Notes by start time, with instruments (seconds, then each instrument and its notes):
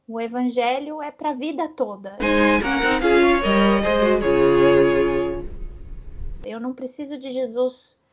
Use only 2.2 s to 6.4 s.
2.20 cello G#3, viola D#4, violin C5 G#5
2.61 cello A#3, viola C#4, violin A#4 F#5
2.83 cello C4, viola D#4
3.00 cello C#4, viola F4, violin G#4 F5
3.22 violin C#5
3.42 cello G3, viola A#4, violin D#5
3.82 cello G#3, viola G#4, violin C5
4.02 viola F#4
4.19 cello C#3, viola F4, violin G#4 C#5